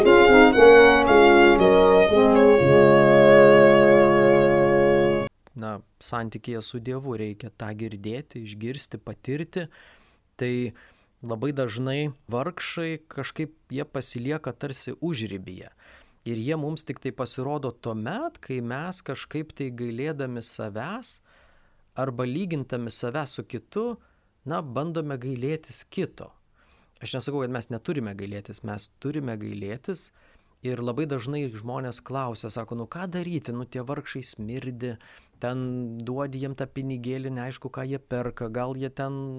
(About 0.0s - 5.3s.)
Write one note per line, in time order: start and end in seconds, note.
0.00 0.28 C#4
0.00 0.28 F4
0.00 0.51 G#4
0.00 0.52 F5
0.28 0.54 C4
0.28 0.54 D#4
0.52 1.07 A#3
0.52 2.08 C#4
0.52 1.04 A#4
0.52 1.04 F#5
1.07 1.58 G#3
1.07 1.59 F4
1.07 1.58 F5
1.58 2.09 F#3
1.58 2.08 A#4
1.58 2.35 D#5
2.08 2.60 G#3
2.08 2.59 C4
2.08 2.57 G#4
2.35 5.27 C#5
2.57 5.27 C#3
2.57 5.27 G#3
2.57 5.26 F4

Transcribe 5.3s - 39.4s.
na, santykėje su Dievu reikia tą girdėti, išgirsti, patirti. Tai labai dažnai vargšai kažkaip jie pasilieka tarsi užrybyje. Ir jie mums tik tai pasirodo tuo met, kai mes kažkaip tai gailėdami savęs arba lygintami save su kitu, na, bandome gailėtis kito. Aš nesakau, kad mes neturime gailėtis, mes turime gailėtis, Ir labai dažnai žmonės klausia, sako, nu ką daryti, nu tie vargšai smirdi, ten duodi jiem tą pinigėlį, neaišku, ką jie perka, gal jie ten